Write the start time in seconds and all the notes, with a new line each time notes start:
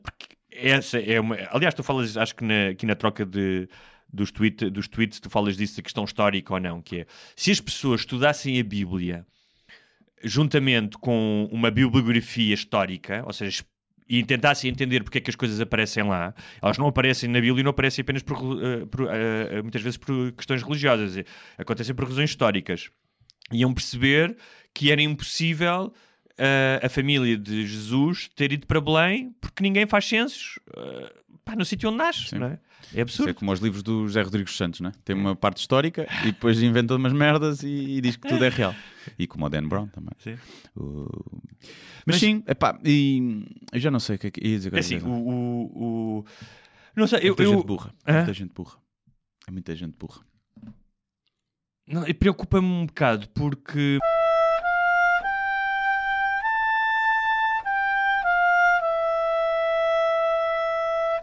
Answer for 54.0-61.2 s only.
54.00 E5
54.61 F5
55.21 G5
56.42 A5
57.64 G5
58.23 F5
58.81 E5